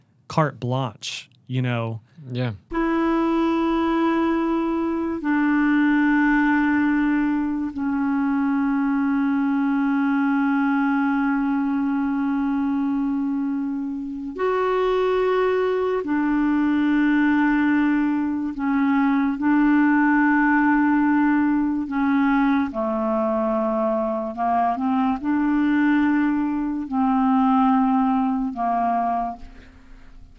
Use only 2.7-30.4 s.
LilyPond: \new Staff \with { instrumentName = "clarinet" } { \time 4/4 \tempo 4 = 72 e'2. d'4~ | d'2 cis'2~ | cis'1~ | cis'2 fis'2 |
d'2. cis'4 | d'2. cis'4 | a2 ais8 c'8 d'4~ | d'4 c'2 ais4 | }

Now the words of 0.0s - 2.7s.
carte blanche, you know. yeah.